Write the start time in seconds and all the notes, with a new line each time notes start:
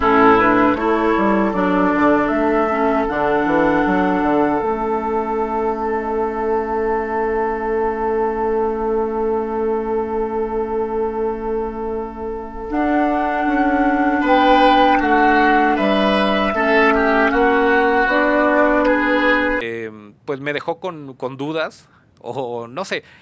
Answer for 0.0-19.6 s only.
0.00 A2 C#4 E4 A4
0.39 D4 B4
0.75 A3 E4 A4 C#5
1.17 G3
1.53 F#3 D4 D5
1.94 D3
2.27 A3 E5
2.69 C#4
3.08 D3 D4 F#5
3.45 E3
3.86 F#3
4.22 D3
4.61 A3 C#4 E5
12.69 D4 F#5
13.46 C#4
14.20 B3 B4 G5
14.99 A3 F#4 F#5
15.75 G3 B4 E5
16.53 A3 C#4 A4
16.94 G4
17.30 A#3 F#4 F#5
18.06 B3 D4 D5
18.84 G#4 B4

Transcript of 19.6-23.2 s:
pues me dejó con, con dudas o no sé,